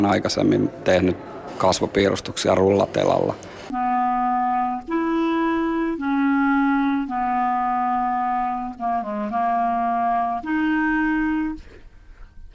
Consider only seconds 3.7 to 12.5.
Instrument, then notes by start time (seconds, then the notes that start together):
clarinet
3.70 B3
4.88 E4
5.97 C#4
7.07 B3
8.78 A#3
9.02 G#3
9.30 A#3
10.43 D#4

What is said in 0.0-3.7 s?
aikaisemmin tehnyt kasvopiirustuksia rullatelalla.